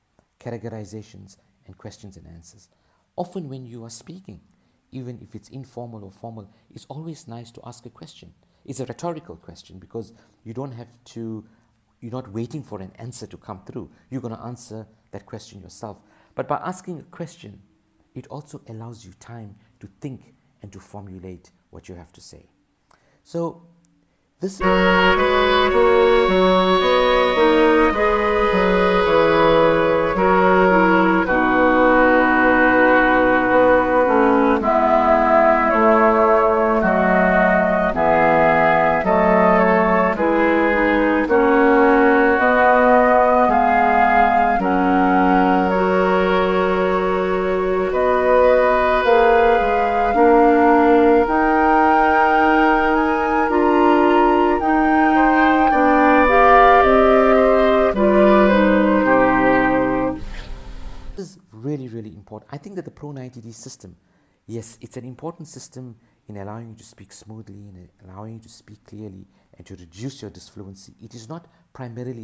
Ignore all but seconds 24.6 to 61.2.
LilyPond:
<<
  \new Staff \with { instrumentName = "flute" } { \time 4/4 \tempo 4 = 54 cis''2 dis''2 | cis''2 b'2~ | b'4 e''4 cis''4 dis''4 | e''4 dis''8 cis''8 b'4 cis''4 |
dis''4 f''4 fis''4 cis''4~ | cis''4 dis''4 f''2 | g''4. gis''8 ais''4 g''4~ | g''8 f''8 dis''4 d''8 c''4. | }
  \new Staff \with { instrumentName = "oboe" } { \time 4/4 ais'8 b'8 cis''2 b'4~ | b'4 ais'4 fis'2~ | fis'4 e'2 fis'4 | gis'4 a'4 gis'4 fis'4~ |
fis'4 gis'4 ais'2~ | ais'4 b'2 ais'4~ | ais'2.~ ais'8 c''8 | d''4. c''8 b'4 g'4 | }
  \new Staff \with { instrumentName = "clarinet" } { \time 4/4 fis'2~ fis'8 dis'8 gis'4~ | gis'4 fis'8 e'8 dis'2~ | dis'8 cis'8 b4 a2 | b4 a4 e'8 dis'8 cis'4 |
b2 cis'4 fis'4~ | fis'2 gis'4 d'4 | dis'2 f'4 dis'4 | d'8 g'4. f'8 dis'4. | }
  \new Staff \with { instrumentName = "bassoon" } { \time 4/4 fis8 gis8 ais8 fis8 b8 ais8 gis8 fis8 | e4 fis4 b,2 | b8 a8 gis4 a4 fis4 | e4 fis4 gis4 ais4 |
b4 gis4 fis2~ | fis4 b4 ais8 gis8 ais4 | dis'2 d'4 dis'4 | b4 c'4 g4 c4 | }
>>